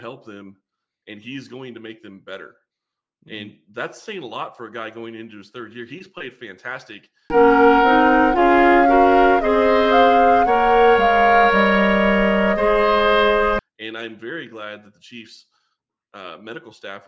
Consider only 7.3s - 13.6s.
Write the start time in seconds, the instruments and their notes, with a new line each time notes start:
7.30 bassoon A#3, clarinet C#4, oboe A#4, flute F#5
7.82 bassoon C4, clarinet D#4
8.32 bassoon C#4, clarinet F4, oboe G#4, flute F5
8.86 clarinet F#4, oboe A#4
9.40 bassoon C4, clarinet G#4, oboe C5, flute D#5
9.92 flute F5
10.44 bassoon A#3, clarinet A#4, oboe C#5, flute F#5
10.97 bassoon G#3, flute F5
11.51 bassoon G3, flute D#5
12.56 bassoon G#3, clarinet G#4, oboe C5